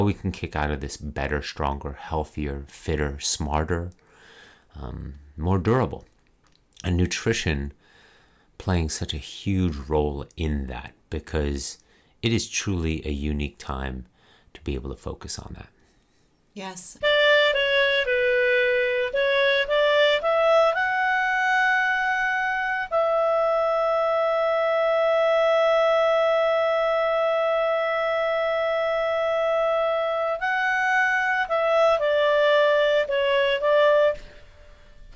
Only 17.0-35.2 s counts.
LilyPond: \new Staff \with { instrumentName = "clarinet" } { \time 4/4 \tempo 4 = 112 d''4 cis''4 b'2 | cis''4 d''4 e''4 fis''4~ | fis''2. e''4~ | e''1~ |
e''1~ | e''1~ | e''4 fis''2 e''4 | d''2 cis''4 d''4 | }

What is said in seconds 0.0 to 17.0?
we can kick out of this better stronger healthier fitter smarter um, more durable and nutrition playing such a huge role in that because it is truly a unique time to be able to focus on that. Yes,